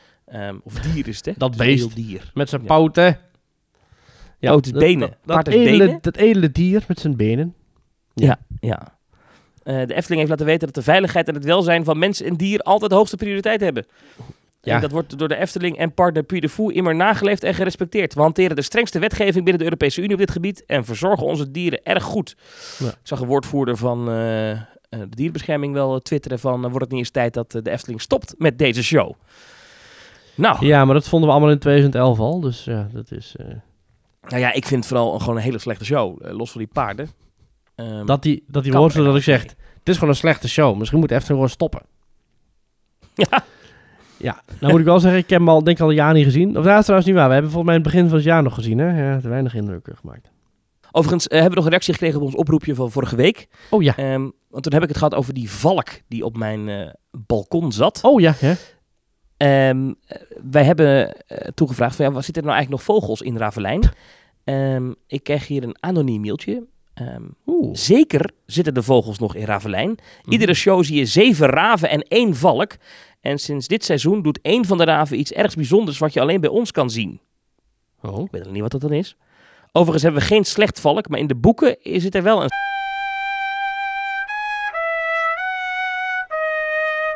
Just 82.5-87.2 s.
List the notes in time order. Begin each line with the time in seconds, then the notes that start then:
82.50 G5
84.27 G#5
84.73 E5
85.36 F#5
86.30 D#5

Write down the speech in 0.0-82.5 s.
Ehm, of dier is het, hè? Dat een beest. dier. Met zijn Ja. poten. Oh, het is benen. Dat, dat, edele, dat edele dier met zijn benen. Ja. Eh, de Efteling heeft laten weten dat de veiligheid en het welzijn van mens en dier altijd hoogste prioriteit hebben. Ja. En dat wordt door de Efteling en partner Puy de Fou immer nageleefd en gerespecteerd. We hanteren de strengste wetgeving binnen de Europese Unie op dit gebied en verzorgen onze dieren erg goed. Ja. Ik zag een woordvoerder van eh, eh, de dierenbescherming wel twitteren van... wordt het niet eens tijd dat de Efteling stopt met deze show? Nou, Ja, maar dat vonden we allemaal in 2011 al. Dus ja, dat is... nou ja, ik vind het vooral een, gewoon een hele slechte show. los van die paarden. Ehm, dat die, dat die Kap woord er dat ik nou zeg... Het is gewoon een slechte show. Misschien moet Efteling gewoon stoppen. Ja. Ja, nou moet ik wel zeggen, ik heb hem al, denk ik al een jaar niet gezien. Of dat is trouwens niet waar. We hebben volgens mij in het begin van het jaar nog gezien, hè? Ja, te weinig indruk eh, gemaakt. Overigens eh, hebben we nog een reactie gekregen op ons oproepje van vorige week. Oh ja. Ehm, want toen heb ik het gehad over die valk die op mijn eh, balkon zat. Oh ja, hè? Ehm, eh, wij hebben toegevraagd van ja, wat zitten er nou eigenlijk nog vogels in Ravelijn? Ik kreeg hier een anoniem mailtje. Ehm, zeker zitten de vogels nog in Ravelijn. Mhm. Iedere show zie je zeven raven en één valk. En sinds dit seizoen doet één van de raven iets ergs bijzonders wat je alleen bij ons kan zien. Oh. Ik weet nog niet wat dat dan is. Overigens hebben we geen slecht valk, maar in de boeken is het er wel een